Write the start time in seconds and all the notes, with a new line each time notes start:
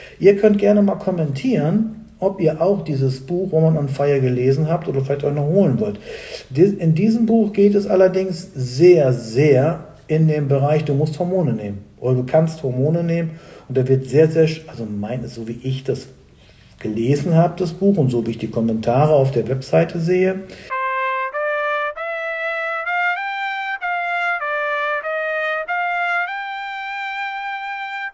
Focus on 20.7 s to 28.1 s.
20.70 C5
21.32 D5
21.96 E5
22.85 F5
23.16 G5
23.81 F5
24.40 D5
25.03 D#5
25.67 F5
26.27 G5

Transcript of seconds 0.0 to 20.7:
Ihr könnt gerne mal kommentieren, ob ihr auch dieses Buch Woman on Fire gelesen habt oder vielleicht euch noch holen wollt. In diesem Buch geht es allerdings sehr, sehr in dem Bereich, du musst Hormone nehmen. Oder du kannst Hormone nehmen und da wird sehr, sehr, also meines, so wie ich das gelesen habe, das Buch und so wie ich die Kommentare auf der Webseite sehe,